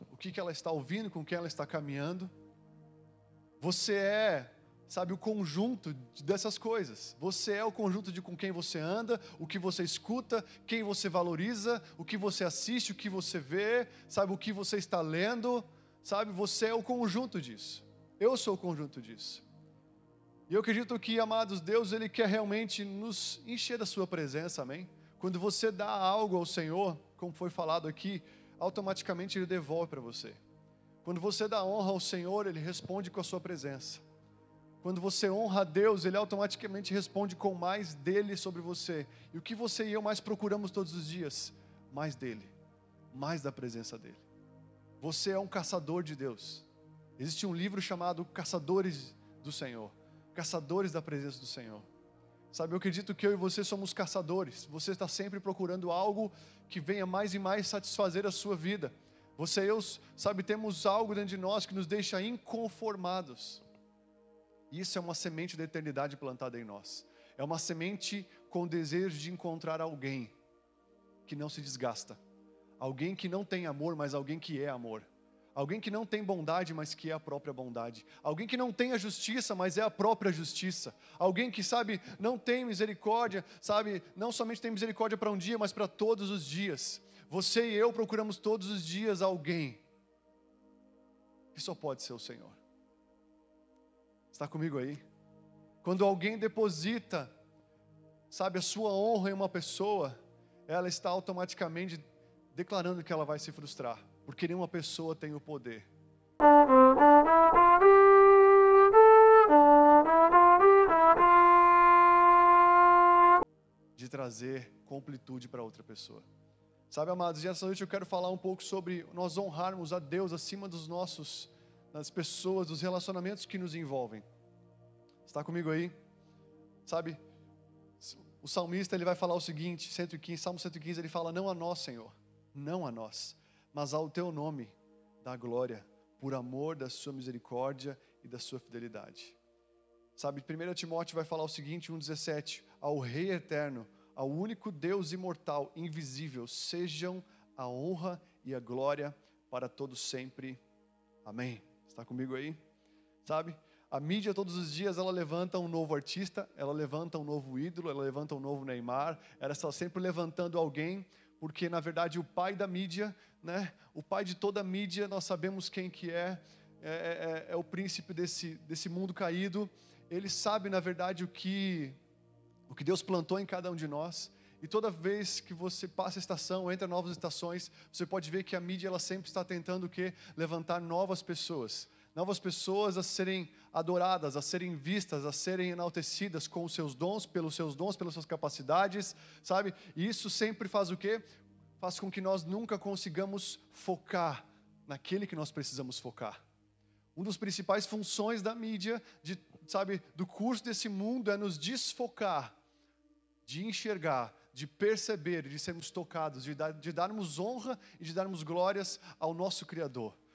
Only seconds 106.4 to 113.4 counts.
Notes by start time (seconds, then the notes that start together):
106.40 D4
106.67 C4
106.98 D4
107.25 E4
107.54 F4
107.80 G4
108.92 A4
109.48 D4
110.04 E4
110.31 F4
110.59 G4
110.88 E4
111.17 F4